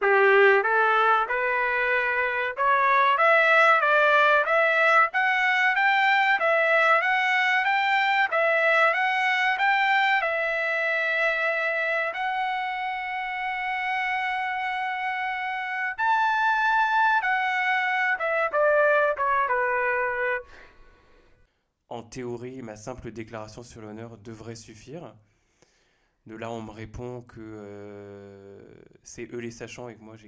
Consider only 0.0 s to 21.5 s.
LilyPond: \new Staff \with { instrumentName = "trumpet" } { \time 4/4 \tempo 4 = 94 g'4 a'4 b'2 | cis''4 e''4 d''4 e''4 | fis''4 g''4 e''4 fis''4 | g''4 e''4 fis''4 g''4 |
e''2. fis''4~ | fis''1~ | fis''4 a''2 fis''4~ | fis''8 e''8 d''4 cis''8 b'4. | }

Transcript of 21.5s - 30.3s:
en théorie, ma simple déclaration sur l'honneur devrait suffire. De là, on me répond que euh, c'est eux les sachants et que moi j'ai